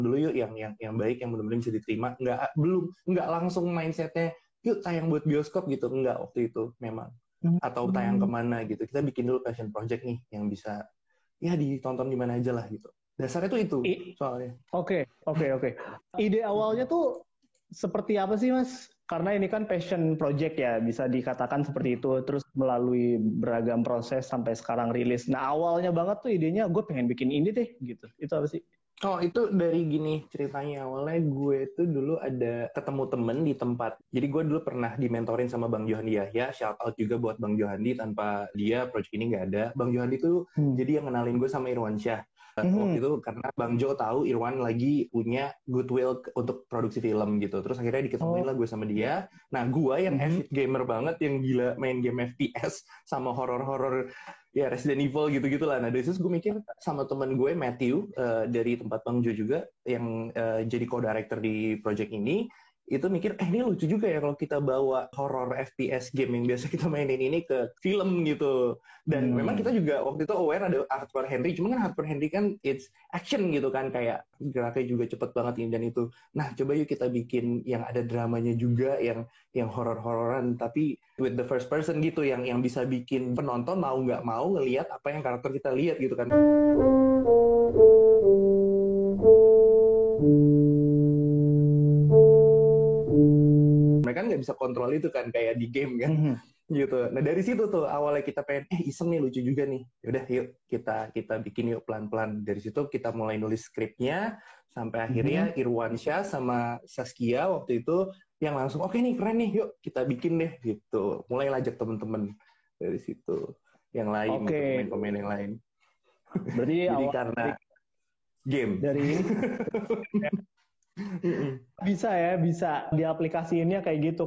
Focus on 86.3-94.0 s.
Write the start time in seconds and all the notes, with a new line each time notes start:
86.30 D4
86.78 C4
87.25 A#3
87.76 A3
88.21 G3
89.22 A3
90.18 D3
92.10 A3
93.09 D3